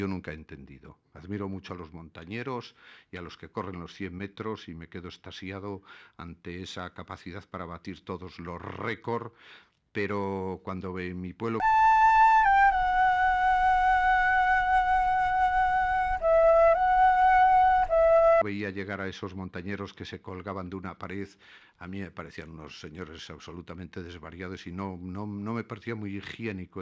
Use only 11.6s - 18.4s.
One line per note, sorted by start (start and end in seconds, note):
11.60 12.43 A5
12.44 12.71 G5
12.71 16.18 F#5
16.20 16.74 E5
16.74 17.85 F#5
17.89 18.42 E5